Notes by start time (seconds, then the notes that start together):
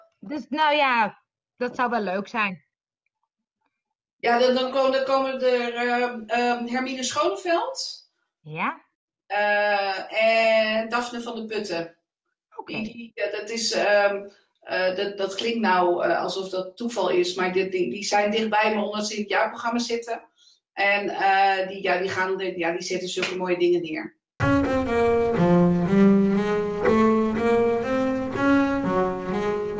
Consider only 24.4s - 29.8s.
24.40 C#4
24.65 C4
24.86 A#3
25.37 F3
25.87 G3
26.36 G#3
26.87 A3
27.37 A#3
27.83 C4
28.36 C#4
28.84 F#3
29.32 G#3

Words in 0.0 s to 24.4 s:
Dus nou ja, dat zou wel leuk zijn. Ja, dan, dan komen, dan komen er Hermine Schoneveld Ja? Eh, en Daphne van de Putten. Oké. Ja, dat, is, ehm, eh, dat, dat klinkt nou eh, alsof dat toeval is, maar die, die, die zijn dichtbij me omdat ze in het jaarprogramma zitten. En eh, die, ja, die, gaan, ja, die zetten zulke mooie dingen neer.